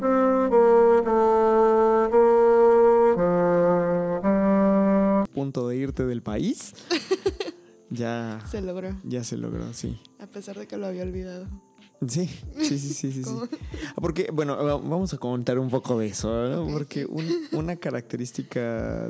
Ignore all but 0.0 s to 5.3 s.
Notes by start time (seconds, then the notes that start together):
0.00 C4
0.49 A#3
1.04 A3
2.10 A#3
3.15 F3
4.22 G3